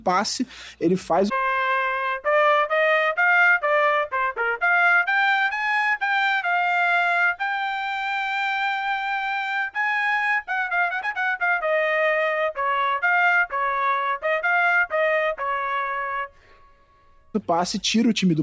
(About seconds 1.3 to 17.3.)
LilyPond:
\new Staff \with { instrumentName = "trumpet" } { \time 4/4 \tempo 4 = 128 c''2 d''4 dis''4 | f''4 d''4 c''8 ais'8 f''4 | g''4 gis''4 g''4 f''4~ | f''4 g''2.~ |
g''2 gis''4. fis''8 | f''8 fis''16 gis''16 fis''8 f''8 dis''2 | cis''4 f''4 cis''4. dis''8 | f''4 dis''4 cis''2 | }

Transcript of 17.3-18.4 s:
o passe e tira o time do